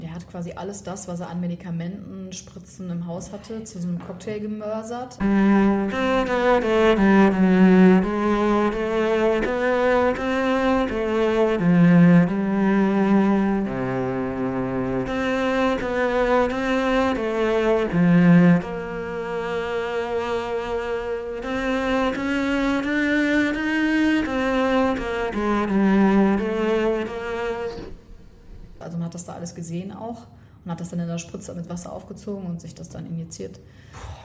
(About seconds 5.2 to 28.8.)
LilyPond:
\new Staff \with { instrumentName = "cello" } { \time 4/4 \tempo 4 = 85 g4 c'8 b8 a8 g8 fis4 | gis4 a4 b4 c'4 | a4 f4 g2 | c2 c'4 b4 |
c'4 a4 f4 ais4~ | ais2. c'4 | cis'4 d'4 dis'4 c'4 | ais8 gis8 g4 a4 ais4 | }